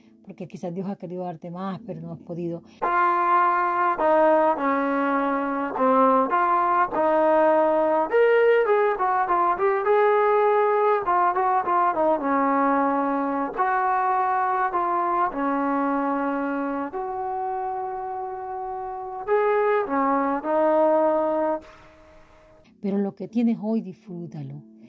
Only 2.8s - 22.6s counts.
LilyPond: \new Staff \with { instrumentName = "trombone" } { \time 4/4 \tempo 4 = 102 f'2 dis'4 cis'4~ | cis'4 c'4 f'4 dis'4~ | dis'4 ais'4 gis'8 fis'8 f'8 g'8 | gis'2 f'8 fis'8 f'8 dis'8 |
cis'2~ cis'16 fis'4.~ fis'16~ | fis'16 f'4 cis'2~ cis'8. | fis'1 | gis'4 cis'4 dis'2 | }